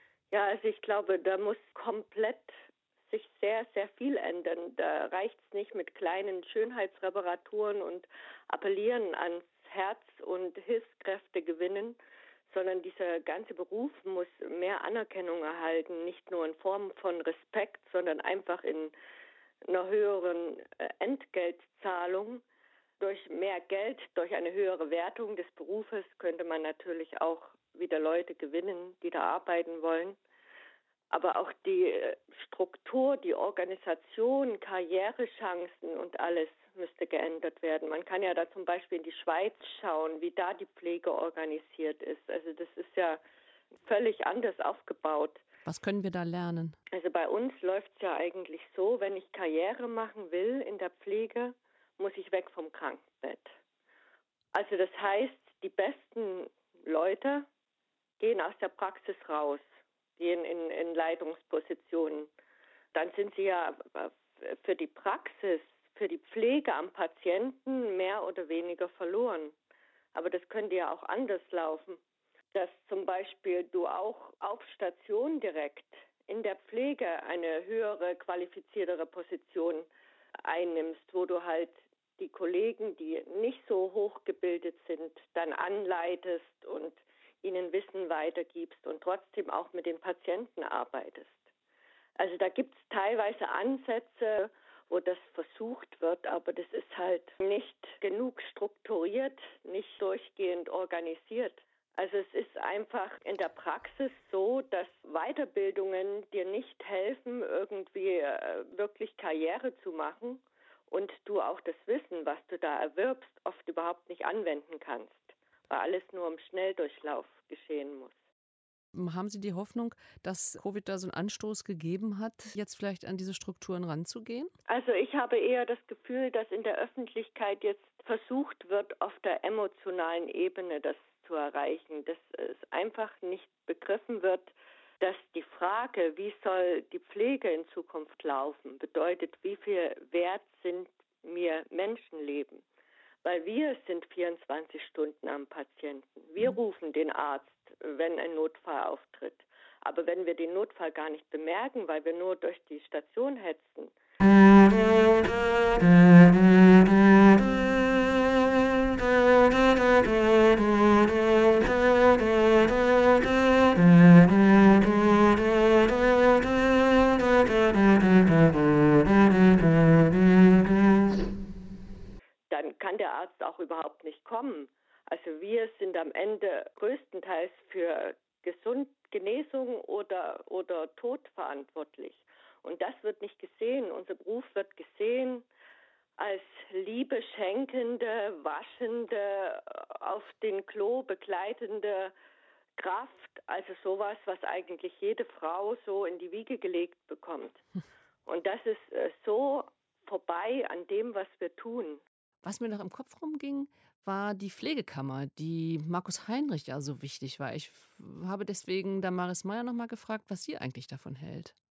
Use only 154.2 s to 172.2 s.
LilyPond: \new Staff \with { instrumentName = "cello" } { \time 4/4 \tempo 4 = 113 g4 a4 ais4 f4 | fis4 g4 c'2~ | c'4 b4 c'8 b8 a4 | gis4 a4 b4 a4 |
b4 c'4 f4 g4 | gis4 a4 b4 c'4~ | c'8 b8 a8 g8 fis8 e8 d4 | g8 fis8 e4 fis4 g4 | }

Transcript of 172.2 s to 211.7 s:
dann kann der Arzt auch überhaupt nicht kommen. Also wir sind am Ende größtenteils für Gesund Genesung oder, oder Tod verantwortlich. Und das wird nicht gesehen. Unser Beruf wird gesehen als Liebe schenkende, waschende, auf den Klo begleitende Kraft, also sowas, was eigentlich jede Frau so in die Wiege gelegt bekommt. Und das ist äh, so vorbei an dem, was wir tun. Was mir noch im Kopf rumging, war die Pflegekammer, die Markus Heinrich ja so wichtig war. Ich habe deswegen Damaris Meyer nochmal gefragt, was sie eigentlich davon hält.